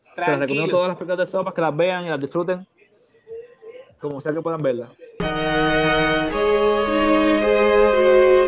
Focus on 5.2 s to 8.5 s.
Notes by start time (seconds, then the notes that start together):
5.20 D#3 A#4 D#5 F#5
6.28 G#3 G#4 C#5 D#5
6.87 D#4
7.41 G#4 C5
7.92 F#4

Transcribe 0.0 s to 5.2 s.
te las recomiendo Tranquilo. todas las películas de para que las vean y las disfruten. Como sea que puedan verlas.